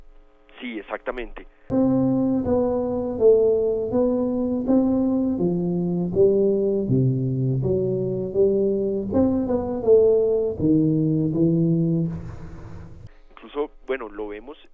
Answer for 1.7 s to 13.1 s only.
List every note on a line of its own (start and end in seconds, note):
1.70 2.44 C4
2.44 3.18 B3
3.18 3.91 A3
3.91 4.65 B3
4.67 5.38 C4
5.38 6.12 F3
6.14 6.88 G3
6.88 7.62 C3
7.62 8.33 F#3
8.33 9.07 G3
9.13 9.46 C4
9.46 9.82 B3
9.82 10.57 A3
10.59 11.33 D#3
11.33 12.07 E3